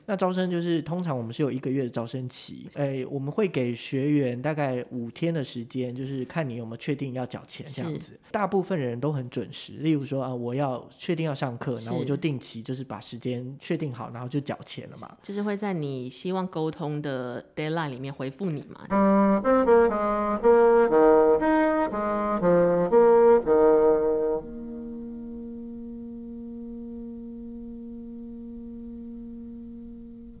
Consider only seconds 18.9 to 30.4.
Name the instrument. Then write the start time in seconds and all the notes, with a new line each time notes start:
bassoon
18.90 G3
19.43 C4
19.65 A#3
19.89 G#3
20.42 A#3
20.89 D#3
21.39 D#4
21.91 G#3
22.40 F3
22.90 A#3
23.45 D#3
24.41 A#3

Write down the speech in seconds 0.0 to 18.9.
那招生就是通常我们是有一个月的招生期，哎，我们会给学员大概五天的时间，就是看你有没有确定要缴钱这样子。大部分人都很准时。例如说啊，我要确定要上课，然后我就定期就是把时间确定好，然后就缴钱了嘛。就是会在你希望沟通的 deadline 里面回复你嘛？